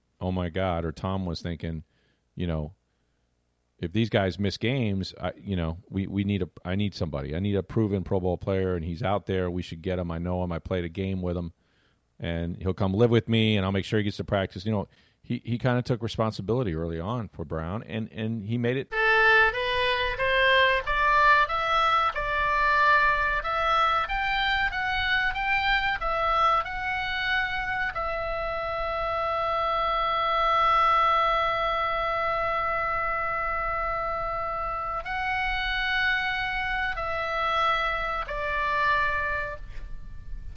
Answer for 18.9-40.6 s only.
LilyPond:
\new Staff \with { instrumentName = "oboe" } { \time 4/4 \tempo 4 = 93 a'4 b'4 c''4 d''4 | e''4 d''2 e''4 | g''4 fis''4 g''4 e''4 | fis''2 e''2~ |
e''1~ | e''1~ | e''4 fis''2. | e''2 d''2 | }